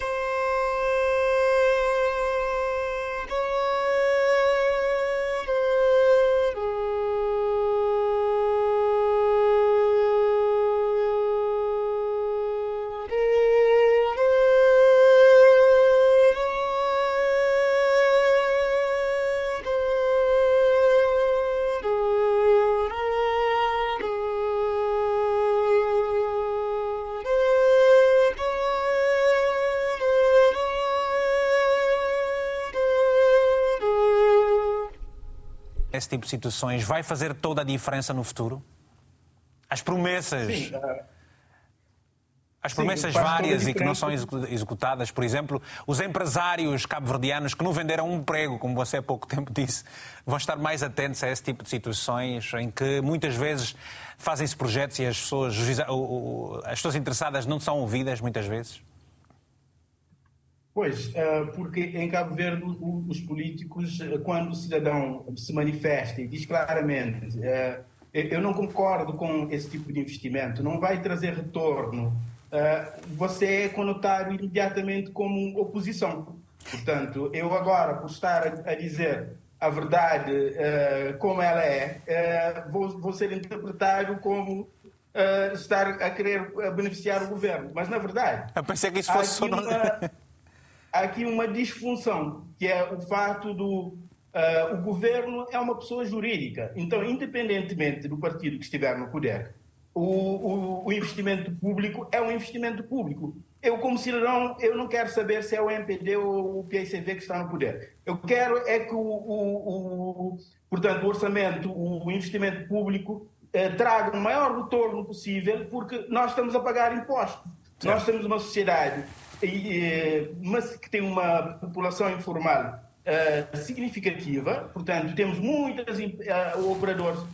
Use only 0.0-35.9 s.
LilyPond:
\new Staff \with { instrumentName = "violin" } { \time 4/4 \tempo 4 = 55 c''2. cis''4~ | cis''4 c''4 gis'2~ | gis'1 | ais'4 c''2 cis''4~ |
cis''2 c''2 | gis'4 ais'4 gis'2~ | gis'4 c''4 cis''4. c''8 | cis''2 c''4 gis'4 | }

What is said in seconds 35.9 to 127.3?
esse tipo de situações? Vai fazer toda a diferença no futuro? As promessas. Sim, uh... As promessas Sim, várias e que não são executadas, por exemplo, os empresários cabo-verdianos que não venderam um emprego, como você há pouco tempo disse, vão estar mais atentos a esse tipo de situações em que muitas vezes fazem-se projetos e as pessoas, as pessoas interessadas não são ouvidas, muitas vezes? Pois, eh, porque em Cabo Verde os políticos, eh, quando o cidadão se manifesta e diz claramente eu não concordo com esse tipo de investimento, não vai trazer retorno. Uh, você é conotado imediatamente como oposição. Portanto, eu agora, por estar a, dizer a verdade uh, como ela é, vou, vou, ser interpretado como estar a querer beneficiar o governo. Mas, na verdade. Eu pensei que isso fosse há aqui, uma, há aqui uma disfunção, que é o fato do Uh, o governo é uma pessoa jurídica. Então, independentemente do partido que estiver no poder, o, o, o, investimento público é um investimento público. Eu, como cidadão, eu não quero saber se é o MPD ou o PICV que está no poder. Eu quero é que o, o portanto, o orçamento, o investimento público eh, traga o maior retorno possível, porque nós estamos a pagar impostos. Nós temos uma sociedade eh, mas que tem uma população informal uh, significativa, portanto, temos muitos uh, eh, operadores